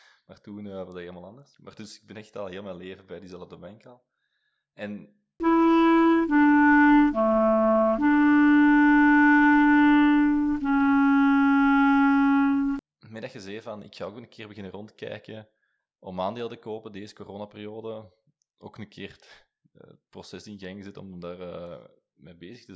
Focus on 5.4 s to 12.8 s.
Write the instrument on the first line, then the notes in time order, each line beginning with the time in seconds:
clarinet
5.40 E4
6.27 D4
7.12 A3
7.98 D4
10.61 C#4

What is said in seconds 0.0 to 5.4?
Maar toen eh, was dat helemaal anders. Maar dus ik ben echt al heel mijn leven bij diezelfde bank al. En